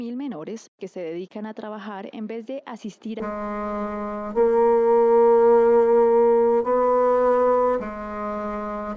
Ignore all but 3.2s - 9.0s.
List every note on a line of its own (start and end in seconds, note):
3.20 4.34 G#3
4.34 6.64 A#3
6.64 7.79 B3
7.79 8.95 G#3